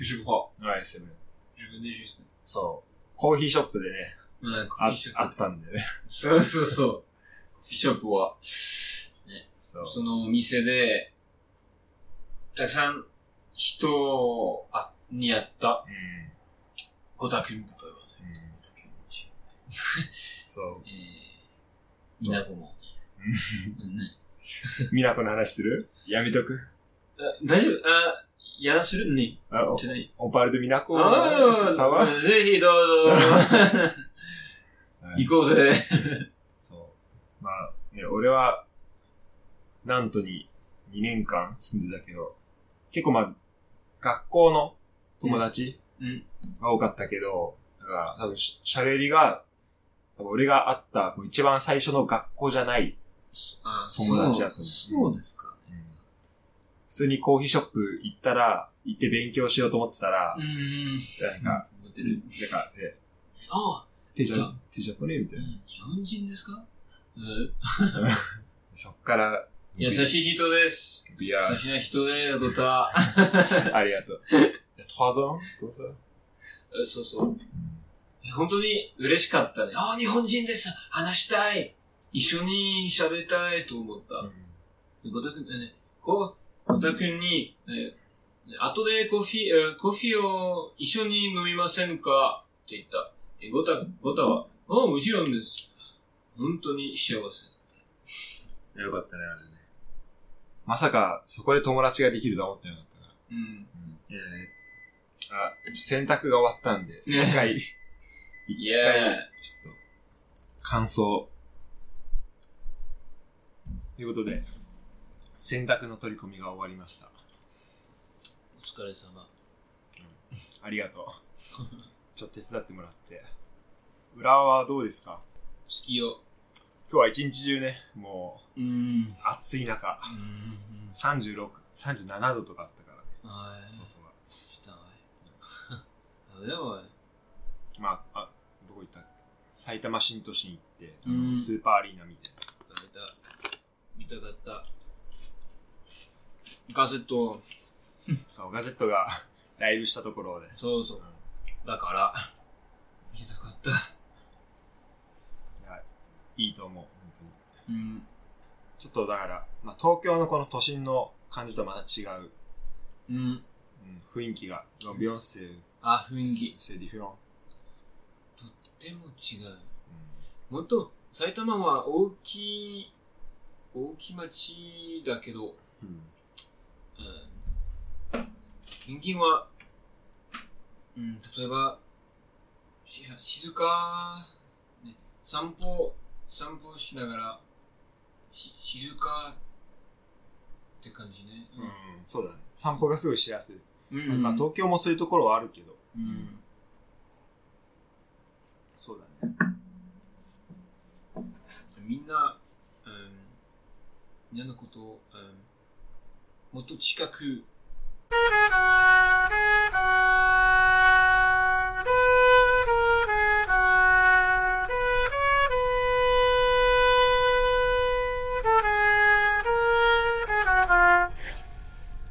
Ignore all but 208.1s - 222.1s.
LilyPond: \new Staff \with { instrumentName = "oboe" } { \time 4/4 \tempo 4 = 148 ais'8 gis'8 fis'2 gis'4 | fis'1~ | fis'4~ fis'16 b'2 ais'8.~ | ais'16 gis'4 fis'2~ fis'8.~ |
fis'16 b'4 cis''4 b'4.~ b'16~ | b'1~ | b'4. a'8 gis'2 | ais'2 gis'8 fis'8 f'4 | }